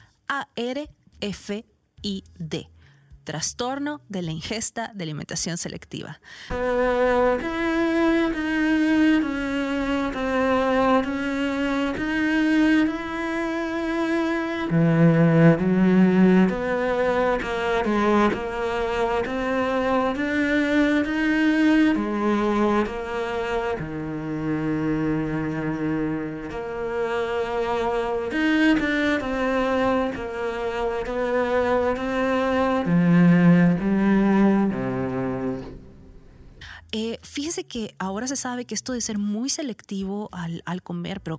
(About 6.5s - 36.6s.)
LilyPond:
\new Staff \with { instrumentName = "cello" } { \time 4/4 \tempo 4 = 66 b4 e'4 dis'4 cis'4 | c'4 cis'4 dis'4 e'4~ | e'4 e4 fis4 b4 | ais8 gis8 ais4 c'4 d'4 |
dis'4 gis4 ais4 dis4~ | dis2 ais2 | dis'8 d'8 c'4 ais4 b4 | c'4 f4 g4 c4 | }